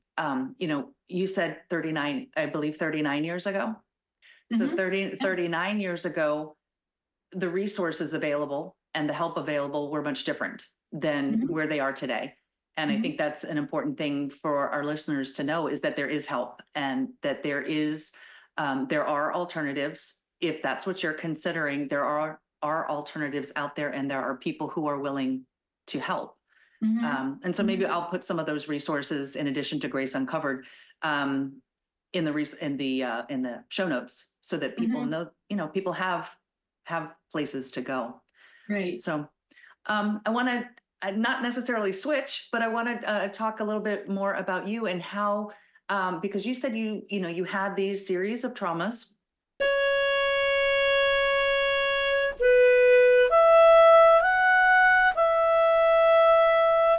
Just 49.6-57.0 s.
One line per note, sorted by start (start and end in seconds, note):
49.60 52.34 C#5
52.39 53.30 B4
53.30 54.21 E5
54.21 55.13 F#5
55.14 56.98 E5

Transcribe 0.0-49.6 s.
um, you know you said 39 i believe 39 years ago so mm-hmm. 30 yeah. 39 years ago the resources available and the help available were much different than mm-hmm. where they are today and mm-hmm. I think that's an important thing for our listeners to know is that there is help and that there is um, there are alternatives. If that's what you're considering, there are are alternatives out there, and there are people who are willing to help. Mhm. Um, and so maybe I'll put some of those resources in addition to Grace Uncovered um, in the res- in the uh, in the show notes so that people Mhm. know you know people have have places to go. right. So um, I want to uh, not necessarily switch, but I want to uh, talk a little bit more about you and how um, because you said you you know you had these series of traumas